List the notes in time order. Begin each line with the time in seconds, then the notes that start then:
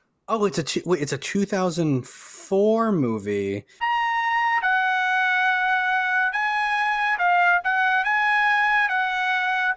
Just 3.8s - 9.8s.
3.80 A#5
4.62 F#5
6.32 G#5
7.18 F5
7.64 F#5
8.04 G#5
8.88 F#5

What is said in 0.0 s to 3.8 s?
Oh, it's a two, wait, it's a 2004 movie